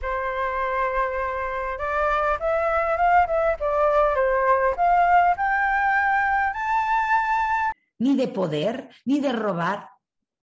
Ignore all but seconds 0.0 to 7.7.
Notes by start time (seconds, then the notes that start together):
0.01 C5
1.78 D5
2.39 E5
2.96 F5
3.26 E5
3.59 D5
4.15 C5
4.76 F5
5.36 G5
6.53 A5